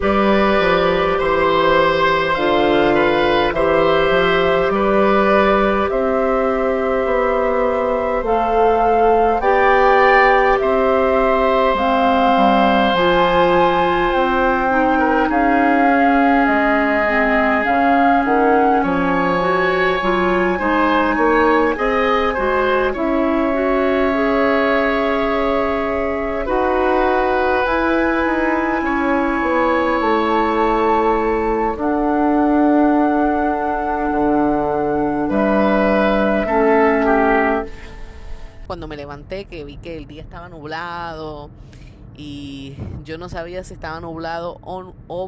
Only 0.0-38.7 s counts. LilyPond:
<<
  \new Staff \with { instrumentName = "flute" } { \time 4/4 \tempo 4 = 51 d''4 c''4 f''4 e''4 | d''4 e''2 f''4 | g''4 e''4 f''4 gis''4 | g''4 f''4 dis''4 f''8 fis''8 |
gis''2.~ gis''8 e''8~ | e''2~ e''8 fis''4 gis''8~ | gis''4. a''4. fis''4~ | fis''2 e''2 | }
  \new Staff \with { instrumentName = "oboe" } { \time 4/4 b'4 c''4. b'8 c''4 | b'4 c''2. | d''4 c''2.~ | c''8. ais'16 gis'2. |
cis''4. c''8 cis''8 dis''8 c''8 cis''8~ | cis''2~ cis''8 b'4.~ | b'8 cis''2~ cis''8 a'4~ | a'2 b'4 a'8 g'8 | }
  \new Staff \with { instrumentName = "clarinet" } { \time 4/4 g'2 f'4 g'4~ | g'2. a'4 | g'2 c'4 f'4~ | f'8 dis'4 cis'4 c'8 cis'4~ |
cis'8 fis'8 f'8 dis'4 gis'8 fis'8 e'8 | fis'8 gis'2 fis'4 e'8~ | e'2. d'4~ | d'2. cis'4 | }
  \new Staff \with { instrumentName = "bassoon" } { \time 4/4 g8 f8 e4 d4 e8 f8 | g4 c'4 b4 a4 | b4 c'4 gis8 g8 f4 | c'4 cis'4 gis4 cis8 dis8 |
f4 fis8 gis8 ais8 c'8 gis8 cis'8~ | cis'2~ cis'8 dis'4 e'8 | dis'8 cis'8 b8 a4. d'4~ | d'4 d4 g4 a4 | }
>>